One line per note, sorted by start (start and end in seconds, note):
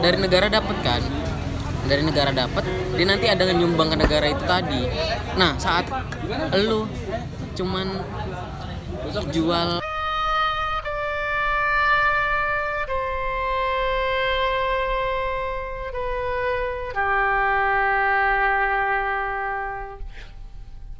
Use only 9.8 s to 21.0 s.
9.80 10.82 D#5
10.84 12.87 D5
12.87 15.92 C5
15.92 16.94 B4
16.94 19.99 G4